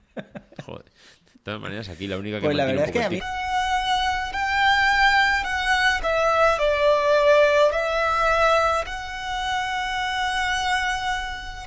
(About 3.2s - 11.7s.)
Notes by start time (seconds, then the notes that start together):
3.20 F#5
4.32 G5
5.43 F#5
6.03 E5
6.58 D5
7.71 E5
8.86 F#5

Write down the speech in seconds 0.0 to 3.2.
Joder. De todas maneras, aquí la única que Pues la mantiene un es poco que el